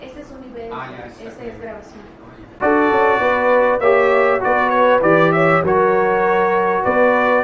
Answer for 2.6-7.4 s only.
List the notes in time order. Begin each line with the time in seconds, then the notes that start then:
2.60 D4 F#4 A4 D5
2.91 C#4
3.19 B3 B4
3.79 A#3 G4 C#5 E5
4.39 B3 F#4 B4 D5
4.69 C#5
5.01 E3 G4 D5
5.32 C#5 E5
5.62 F#3 F#4 A#4 C#5
6.83 B3 B4 D5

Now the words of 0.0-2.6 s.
Ese es un nivel. Ah, ya, ese bien. es grabación. Oye,